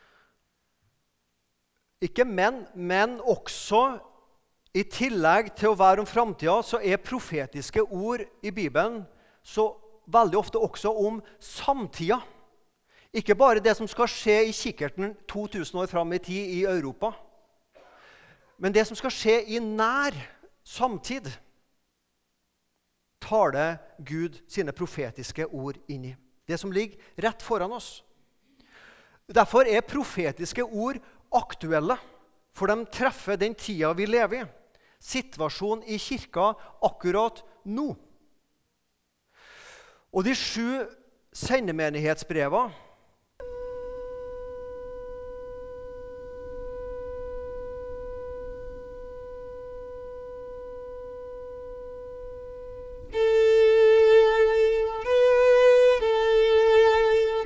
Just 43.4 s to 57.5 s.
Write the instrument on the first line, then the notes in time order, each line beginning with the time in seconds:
violin
43.40 B4
53.13 A4
55.04 B4
55.99 A4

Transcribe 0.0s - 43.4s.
Ikke men, men også i tillegg til å være om framtida, så er profetiske ord i Bibelen så veldig ofte også om samtida. Ikke bare det som skal skje i kikkerten 2000 år fram i tid i Europa, men det som skal skje i nær samtid, taler Gud sine profetiske ord inn i. Det som ligger rett foran oss. Derfor er profetiske ord aktuelle, for de treffer den tida vi lever i. Situasjonen i kirka akkurat nå. Og de sju sendemenighetsbrevene